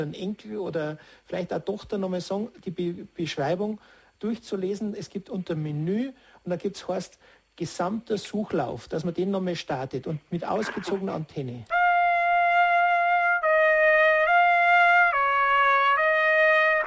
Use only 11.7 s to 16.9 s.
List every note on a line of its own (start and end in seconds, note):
11.70 13.41 F5
13.42 14.26 D#5
14.26 15.12 F5
15.12 15.96 C#5
15.96 16.82 D#5